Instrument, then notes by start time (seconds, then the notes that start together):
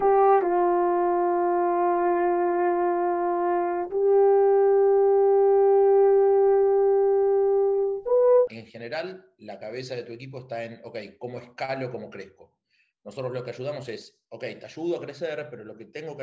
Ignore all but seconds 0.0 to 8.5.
horn
0.00 G4
0.42 F4
3.90 G4
8.05 B4